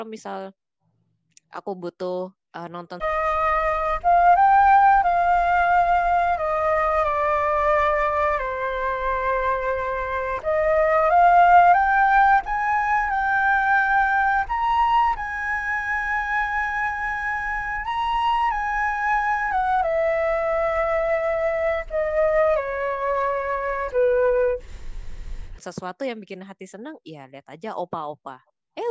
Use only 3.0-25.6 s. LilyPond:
\new Staff \with { instrumentName = "flute" } { \time 4/4 \tempo 4 = 89 dis''4. f''8 g''4 f''4~ | f''4 dis''4 d''2 | c''2. dis''4 | f''4 g''4 gis''4 g''4~ |
g''4 ais''4 gis''2~ | gis''2 ais''4 gis''4~ | gis''8 fis''8 e''2. | dis''4 cis''2 b'4 | }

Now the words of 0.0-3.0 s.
misal aku butuh eh, nonton